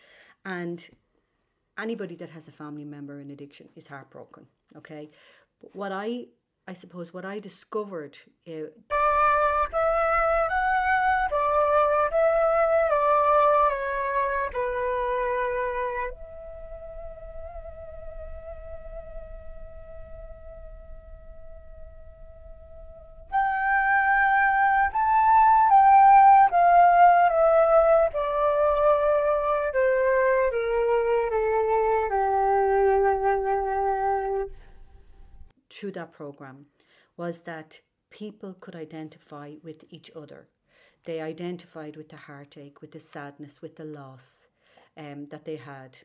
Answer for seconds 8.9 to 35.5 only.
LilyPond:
\new Staff \with { instrumentName = "flute" } { \time 4/4 \tempo 4 = 75 d''4 e''4 fis''4 d''4 | e''4 d''4 cis''4 b'4~ | b'4 e''2.~ | e''1~ |
e''2 g''2 | a''4 g''4 f''4 e''4 | d''2 c''4 ais'4 | a'4 g'2. | }